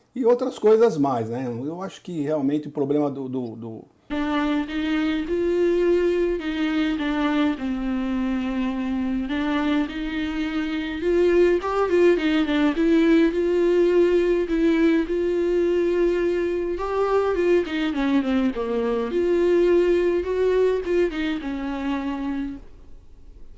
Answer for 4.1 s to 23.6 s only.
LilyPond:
\new Staff \with { instrumentName = "viola" } { \time 4/4 \tempo 4 = 104 d'4 dis'4 f'2 | dis'4 d'4 c'2~ | c'4 d'4 dis'2 | f'4 g'8 f'8 dis'8 d'8 e'4 |
f'2 e'4 f'4~ | f'2 g'4 f'8 dis'8 | cis'8 c'8 ais4 f'2 | fis'4 f'8 dis'8 cis'2 | }